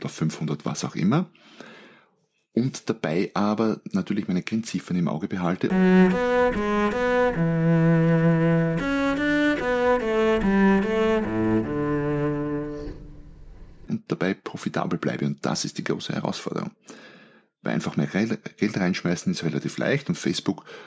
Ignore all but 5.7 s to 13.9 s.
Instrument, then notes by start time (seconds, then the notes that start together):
cello
5.70 F#3
6.11 B3
6.54 G#3
6.92 B3
7.35 E3
8.79 C#4
9.17 D4
9.59 B3
10.00 A3
10.42 G3
10.83 A3
11.25 A2
11.63 D3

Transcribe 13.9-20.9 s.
und dabei profitabel bleibe. Und das ist die große Herausforderung. Weil einfach mehr Geld reinschmeißen ist relativ leicht und Facebook